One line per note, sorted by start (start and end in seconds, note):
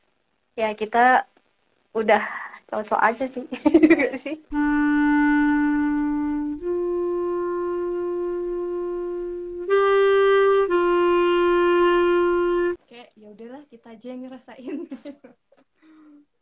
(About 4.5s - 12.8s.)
4.51 6.57 D4
6.57 9.68 F4
9.68 10.67 G4
10.67 12.74 F4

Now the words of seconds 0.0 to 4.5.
ya kita udah cocok aja sih. Sih.